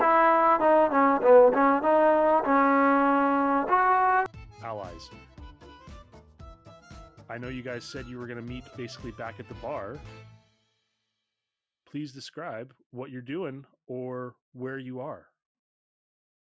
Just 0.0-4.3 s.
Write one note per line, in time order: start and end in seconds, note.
0.00 0.60 E4
0.60 0.90 D#4
0.90 1.21 C#4
1.21 1.52 B3
1.53 1.82 C#4
1.82 2.43 D#4
2.44 3.67 C#4
3.68 4.26 F#4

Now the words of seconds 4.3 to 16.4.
allies. I know you guys said you were going to meet basically back at the bar. Please describe what you're doing or where you are.